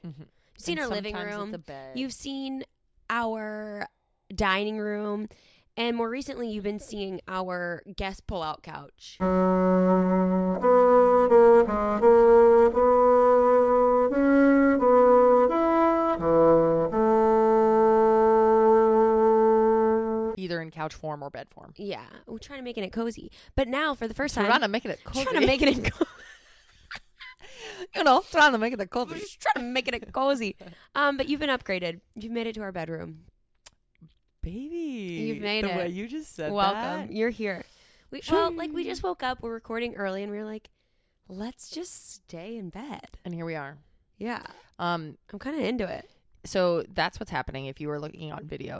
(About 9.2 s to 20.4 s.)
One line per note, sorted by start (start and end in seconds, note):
9.20 10.60 F#3
10.60 11.28 B3
11.28 11.63 A#3
11.66 12.00 G#3
12.00 12.70 A#3
12.73 14.09 B3
14.09 14.78 C#4
14.78 15.48 B3
15.48 16.18 E4
16.19 16.88 E3
16.90 20.35 A3